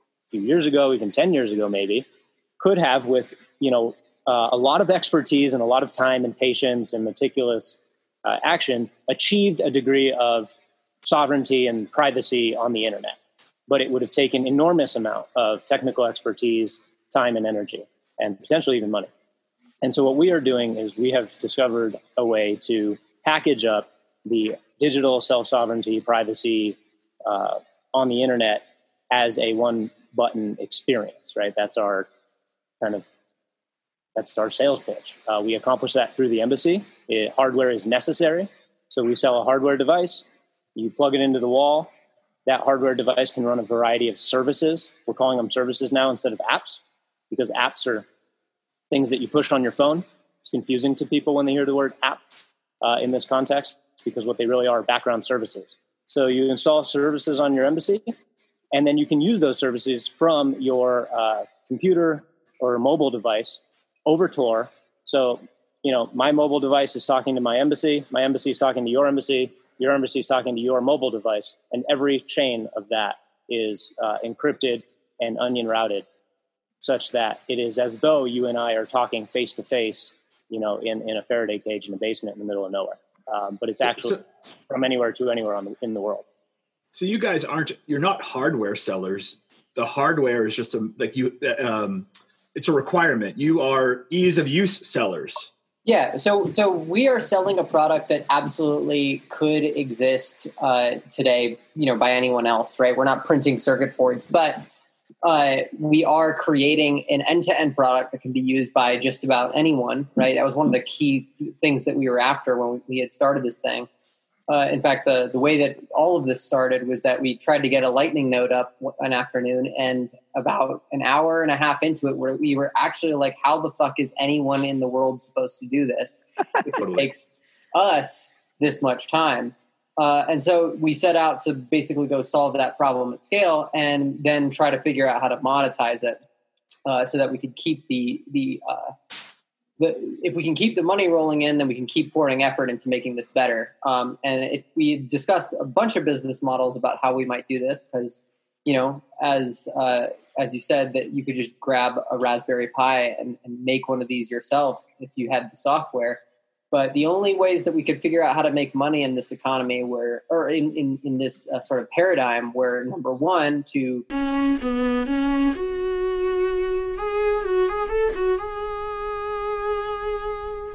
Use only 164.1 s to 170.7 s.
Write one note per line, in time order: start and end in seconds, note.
164.10 164.58 C#4
164.61 165.06 B3
165.06 165.54 C#4
165.55 166.97 F#4
166.97 167.44 G#4
167.44 167.68 F#4
167.68 167.89 G#4
167.89 168.13 A4
168.15 168.38 F#4
168.38 170.75 G#4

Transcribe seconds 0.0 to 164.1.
few years ago, even ten years ago, maybe could have with you know uh, a lot of expertise and a lot of time and patience and meticulous uh, action achieved a degree of sovereignty and privacy on the internet. But it would have taken enormous amount of technical expertise time and energy and potentially even money. And so what we are doing is we have discovered a way to package up the digital self-sovereignty privacy uh, on the internet as a one button experience right? That's our kind of that's our sales pitch uh, we accomplish that through the embassy it, hardware is necessary so we sell a hardware device you plug it into the wall. That hardware device can run a variety of services. We're calling them services now instead of apps because apps are things that you push on your phone. It's confusing to people when they hear the word app uh, in this context because what they really are background services. So you install services on your embassy, and then you can use those services from your uh, computer or a mobile device over Tor. So, you know, my mobile device is talking to my embassy, my embassy is talking to your embassy, your embassy is talking to your mobile device, and every chain of that is uh, encrypted and onion routed such that it is as though you and I are talking face to face, you know, in, in a Faraday cage in a basement in the middle of nowhere. Um, but it's actually So- from anywhere to anywhere on the, in the world. So you guys aren't you're not hardware sellers. The hardware is just a like you um it's a requirement. You are ease of use sellers. Yeah, so so we are selling a product that absolutely could exist uh, today, you know, by anyone else, right? We're not printing circuit boards, but uh, we are creating an end-to-end product that can be used by just about anyone, right? That was one of the key th- things that we were after when we had started this thing. Uh, in fact, the the way that all of this started was that we tried to get a lightning node up an afternoon, and about an hour and a half into it, where we were actually like, "How the fuck is anyone in the world supposed to do this if it takes us this much time?" Uh, and so we set out to basically go solve that problem at scale, and then try to figure out how to monetize it uh, so that we could keep the the uh, the, if we can keep the money rolling in, then we can keep pouring effort into making this better. Um, and it, we discussed a bunch of business models about how we might do this because, you know, as uh, as you said, that you could just grab a Raspberry Pi and, and make one of these yourself if you had the software. But the only ways that we could figure out how to make money in this economy were, or in, in, in this uh, sort of paradigm, were number one, to